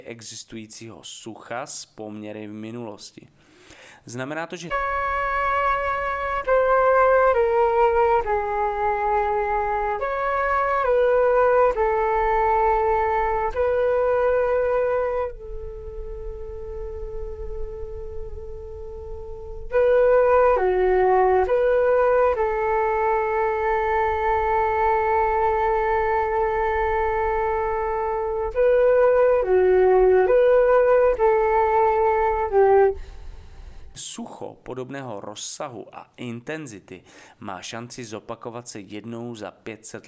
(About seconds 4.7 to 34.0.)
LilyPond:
\new Staff \with { instrumentName = "flute" } { \time 4/4 \tempo 4 = 68 cis''2 c''4 ais'4 | gis'2 cis''4 b'4 | a'2 b'2 | a'1~ |
a'4 b'4 fis'4 b'4 | a'1~ | a'2. b'4 | fis'4 b'4 a'4. g'8 | }